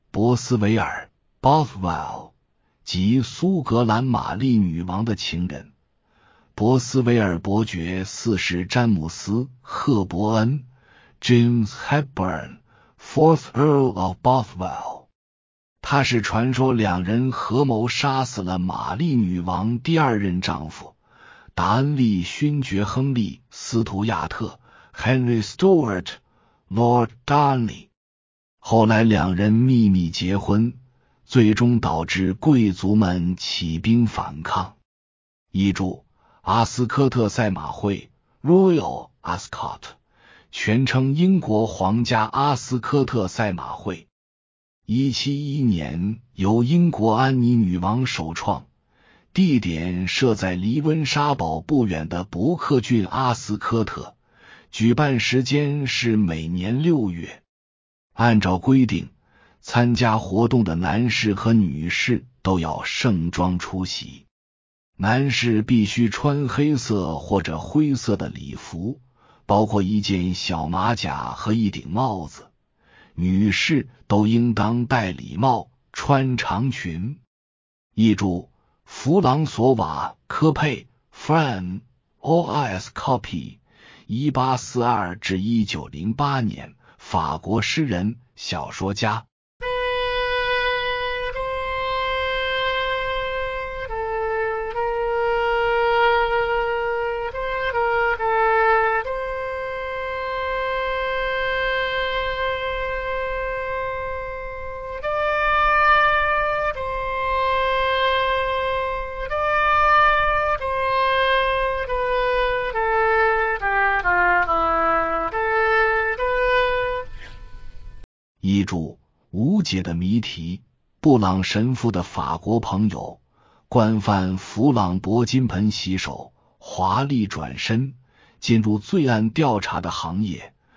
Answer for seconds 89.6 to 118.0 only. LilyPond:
\new Staff \with { instrumentName = "oboe" } { \time 4/4 \tempo 4 = 70 b'2 c''2~ | c''4 a'4 ais'2~ | ais'4 c''8 ais'8 a'4 c''4~ | c''1~ |
c''2 d''2 | c''2. d''4~ | d''8 c''4. b'4 a'4 | g'8 f'8 e'4 a'4 b'4 | }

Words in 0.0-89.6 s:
博斯维尔 （Bothwell） 及苏格兰玛丽女王的情人。博斯维尔伯爵四世詹姆斯·赫伯恩 （James Hepburn, Fourth Earl of Bothwell），他是传说两人合谋杀死了玛丽女王第二任丈夫达恩利勋爵亨利·斯图亚特 （Henry Stuart, Lord Darnley）。后来两人秘密结婚，最终导致贵族们起兵反抗。译注。阿斯科特赛马会 （Royal Ascot） 全称英国皇家阿斯科特赛马会，一七一一年由英国安妮女王首创，地点设在离温莎堡不远的伯克郡阿斯科特，举办时间是每年六月。按照规定，参加活动的男士和女士都要盛装出席。男士必须穿黑色或者灰色的礼服，包括一件小马甲和一顶帽子；女士都应当戴礼帽、穿长裙。译注：弗朗索瓦·科佩 （Fran O S Copy），一八四二至一九零八年，法国诗人、小说家。